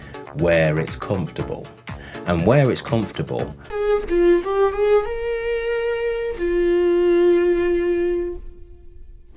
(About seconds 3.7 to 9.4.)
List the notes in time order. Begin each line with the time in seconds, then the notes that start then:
3.70 G#4
4.09 F4
4.44 G4
4.72 G#4
5.05 A#4
6.38 F4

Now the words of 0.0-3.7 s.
where it's comfortable. And where it's comfortable